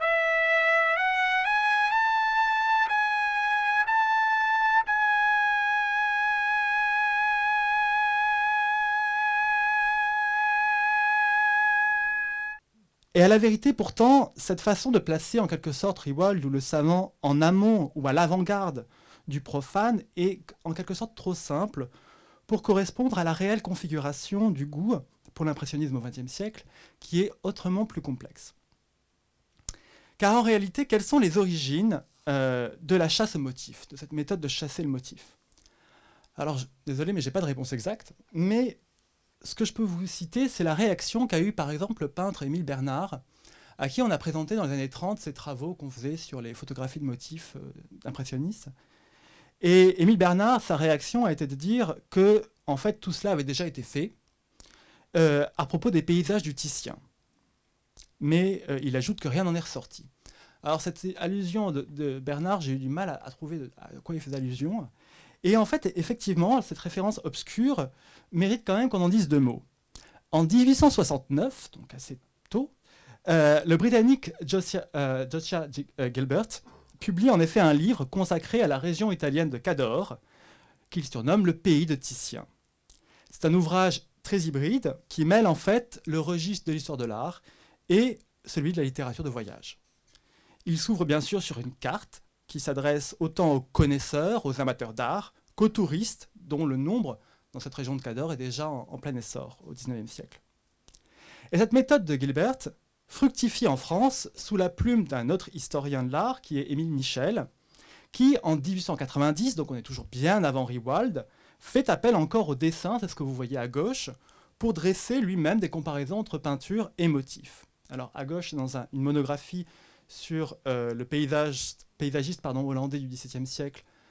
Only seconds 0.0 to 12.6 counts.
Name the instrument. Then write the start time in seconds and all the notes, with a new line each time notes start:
trumpet
0.00 E5
0.96 F#5
1.45 G#5
1.91 A5
2.88 G#5
3.86 A5
4.86 G#5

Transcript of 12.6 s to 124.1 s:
et à la vérité, pourtant, cette façon de placer en quelque sorte Riwald ou le savant en amont ou à l'avant-garde du profane est en quelque sorte trop simple pour correspondre à la réelle configuration du goût pour l'impressionnisme au XXe siècle, qui est autrement plus complexe. Car en réalité, quelles sont les origines euh, de la chasse au motif, de cette méthode de chasser le motif? Alors, désolé, mais je n'ai pas de réponse exacte, mais ce que je peux vous citer, c'est la réaction qu'a eu par exemple le peintre Émile Bernard, à qui on a présenté dans les années 30 ces travaux qu'on faisait sur les photographies de motifs euh, impressionnistes. Et Émile Bernard, sa réaction a été de dire que, en fait, tout cela avait déjà été fait, euh, à propos des paysages du Titien. Mais euh, il ajoute que rien n'en est ressorti. Alors cette allusion de, Bernard, j'ai eu du mal à, trouver à quoi il faisait allusion. Et en fait, effectivement, cette référence obscure mérite quand même qu'on en dise deux mots. En 1869, donc assez tôt, euh, le Britannique Josiah, Gilbert publie en effet un livre consacré à la région italienne de Cadore, qu'il surnomme le pays de Titien. C'est un ouvrage très hybride qui mêle en fait le registre de l'histoire de l'art et celui de la littérature de voyage. Il s'ouvre bien sûr sur une carte qui s'adresse autant aux connaisseurs, aux amateurs d'art, qu'aux touristes, dont le nombre dans cette région de Cador est déjà en, plein essor au XIXe siècle. Et cette méthode de Gilbert fructifie en France sous la plume d'un autre historien de l'art qui est Émile Michel, qui en 1890, donc on est toujours bien avant Riewald, fait appel encore au dessin, c'est ce que vous voyez à gauche, pour dresser lui-même des comparaisons entre peinture et motifs. Alors à gauche, dans une monographie sur euh, le paysage, paysagiste hollandais du XVIIe siècle,